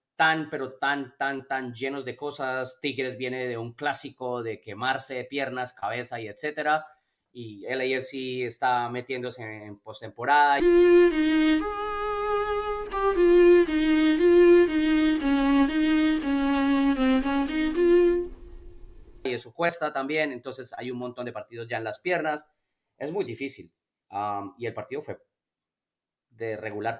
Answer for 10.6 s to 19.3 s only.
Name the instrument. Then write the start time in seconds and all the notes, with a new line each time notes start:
viola
10.60 F4
11.11 D#4
11.60 G#4
12.92 G4
13.15 F4
13.67 D#4
14.18 F4
14.67 D#4
15.21 C#4
15.68 D#4
16.22 C#4
16.96 C4
17.21 C#4
17.48 D#4
17.75 F4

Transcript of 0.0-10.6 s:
tan, pero tan, tan, tan llenos de cosas. Tigres viene de un clásico de quemarse piernas, cabeza y etcétera. Y LAFC está metiéndose en postemporada